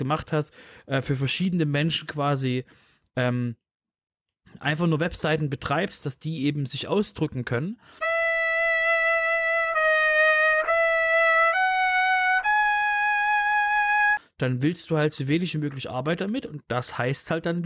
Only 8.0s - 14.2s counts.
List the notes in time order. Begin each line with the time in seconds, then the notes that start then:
8.01 E5
9.74 D#5
10.67 E5
11.53 F#5
12.43 G#5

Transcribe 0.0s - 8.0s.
gemacht hat, äh, für verschiedene Menschen quasi ähm, einfach nur Webseiten betreibst, dass die eben sich ausdrücken können,